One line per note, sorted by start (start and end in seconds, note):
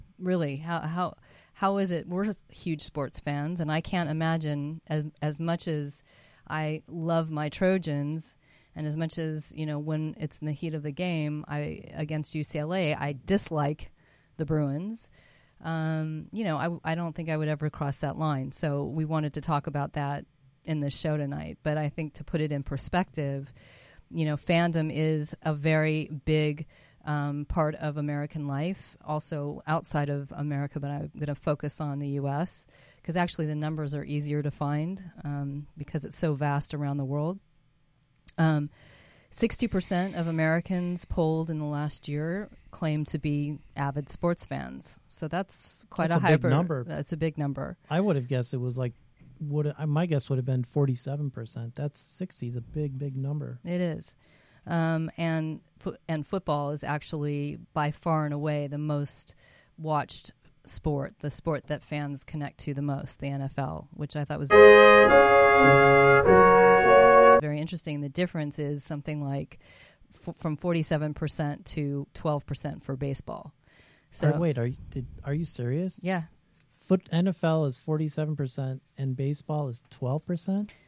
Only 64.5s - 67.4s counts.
64.50 65.09 G#3
64.50 66.24 G#4
64.50 65.09 C5
64.50 65.08 D#5
65.08 65.63 C#4
65.08 66.24 C#5
65.08 66.25 F5
65.63 66.22 C#3
66.24 66.83 F#3
66.24 67.40 F#4
66.24 66.82 A#4
66.24 67.40 C#5
66.83 67.40 A#3
66.83 67.40 C#5